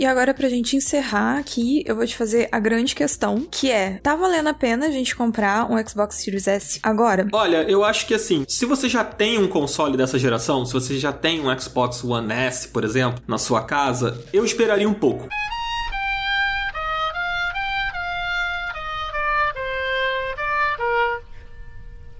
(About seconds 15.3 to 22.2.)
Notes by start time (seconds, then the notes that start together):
15.30 G#5
15.50 A#5
15.91 G5
16.73 D#5
17.13 F5
17.54 G5
17.92 F5
18.73 D#5
19.12 D5
19.55 C5
20.37 D5
20.78 A#4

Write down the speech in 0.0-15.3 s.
E agora, pra gente encerrar aqui, eu vou te fazer a grande questão, que é: tá valendo a pena a gente comprar um Xbox Series S agora? Olha, eu acho que assim, se você já tem um console dessa geração, se você já tem um Xbox One S, por exemplo, na sua casa, eu esperaria um pouco,